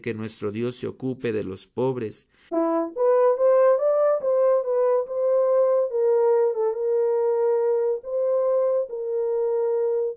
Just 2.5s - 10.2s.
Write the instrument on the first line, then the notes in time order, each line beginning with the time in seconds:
horn
2.51 E4
2.96 B4
3.37 C5
3.78 D5
4.21 C5
4.64 B4
5.06 C5
5.90 A#4
6.54 A4
6.73 A#4
8.03 C5
8.89 A#4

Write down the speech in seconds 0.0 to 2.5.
que nuestro Dios se ocupe de los pobres